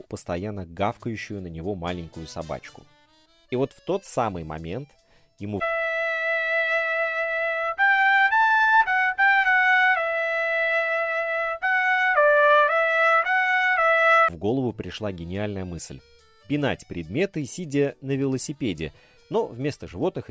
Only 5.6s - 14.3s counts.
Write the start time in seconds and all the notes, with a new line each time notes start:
5.60 E5
7.77 G5
8.30 A5
8.86 F#5
9.17 G5
9.45 F#5
9.96 E5
11.61 F#5
12.15 D5
12.69 E5
13.25 F#5
13.77 E5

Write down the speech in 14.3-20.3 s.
в голову пришла гениальная мысль– пинать предметы, сидя на велосипеде, но вместо животных